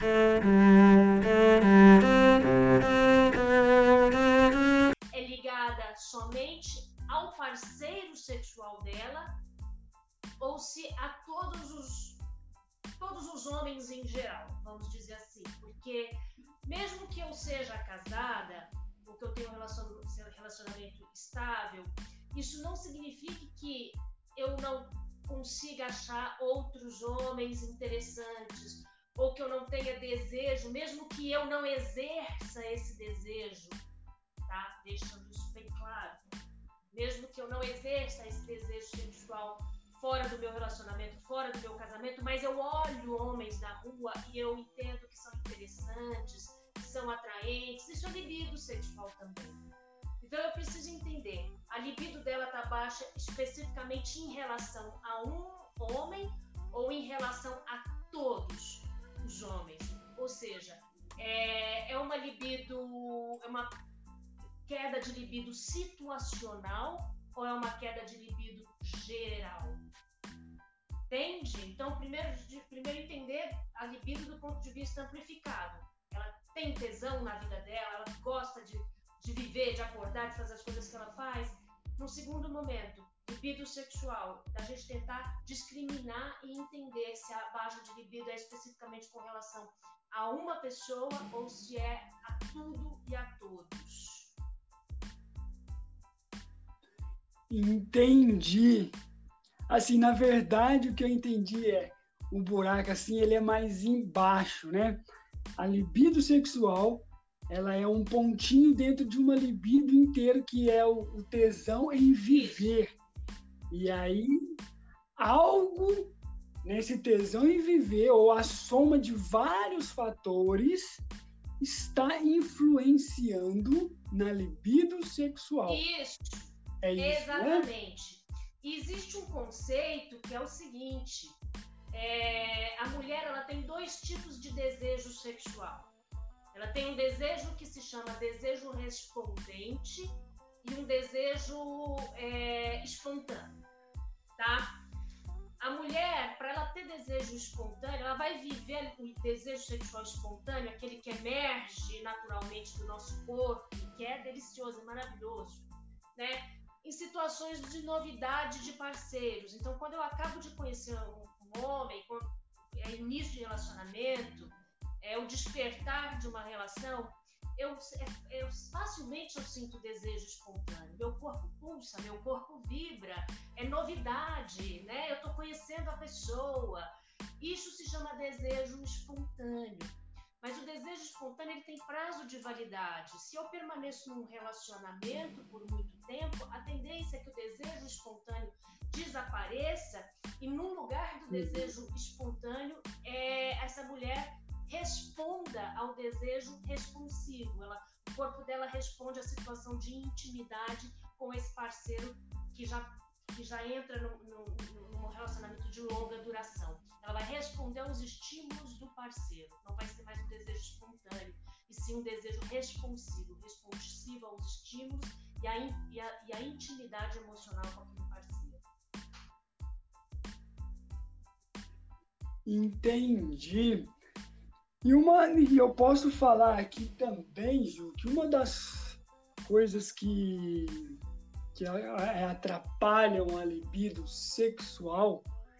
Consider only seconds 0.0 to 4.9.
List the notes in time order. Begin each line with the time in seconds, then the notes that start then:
0.01 A3
0.42 G3
1.23 A3
1.62 G3
2.01 C4
2.43 C3
2.81 C4
3.35 B3
4.12 C4
4.53 C#4